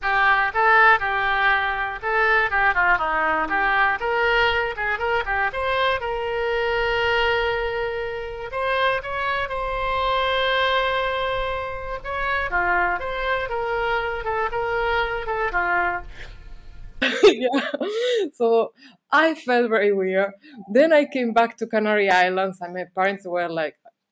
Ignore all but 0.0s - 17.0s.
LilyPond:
\new Staff \with { instrumentName = "oboe" } { \time 4/4 \tempo 4 = 120 g'4 a'4 g'2 | a'4 g'8 f'8 dis'4 g'4 | ais'4. gis'8 ais'8 g'8 c''4 | ais'1~ |
ais'4 c''4 cis''4 c''4~ | c''1 | cis''4 f'4 c''4 ais'4~ | ais'8 a'8 ais'4. a'8 f'4 | }